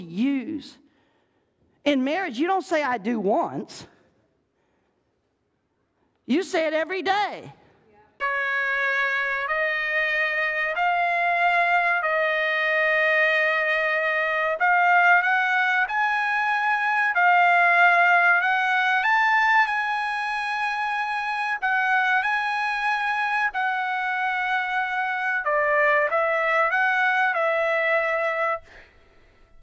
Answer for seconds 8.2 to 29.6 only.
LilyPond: \new Staff \with { instrumentName = "trumpet" } { \time 4/4 \tempo 4 = 94 cis''2 dis''2 | f''2 dis''2~ | dis''2 f''4 fis''4 | gis''2 f''2 |
fis''4 a''4 gis''2~ | gis''4 fis''4 gis''2 | fis''2. d''4 | e''4 fis''4 e''2 | }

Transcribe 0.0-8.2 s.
use. In marriage, you don't say, I do once, you say it every day.